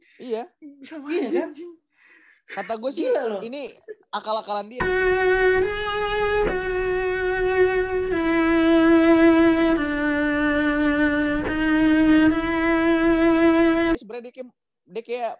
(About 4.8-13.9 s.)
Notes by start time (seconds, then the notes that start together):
4.80 F#4
5.62 G#4
6.48 F#4
8.11 E4
9.76 D4
11.47 D#4
12.30 E4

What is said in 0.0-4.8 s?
iya. Sama Iya aja kan? anjing. Kata gue sih ini akal-akalan dia